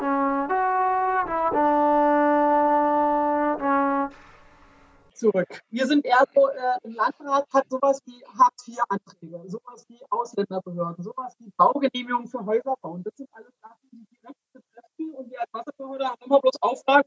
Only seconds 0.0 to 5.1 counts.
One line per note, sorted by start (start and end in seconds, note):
0.00 0.49 C#4
0.49 1.26 F#4
1.26 1.52 E4
1.53 3.58 D4
3.59 4.10 C#4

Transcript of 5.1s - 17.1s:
zurück. Wir sind eher so, äh, im Landrat hat sowas wie Hartz-IV-Anträge, sowas wie Ausländerbehörden, sowas wie Baugenehmigungen für Häuser bauen. Das sind alles Sachen, die direkt betreffen und wir als Wasserbehörde haben immer bloß Auftrag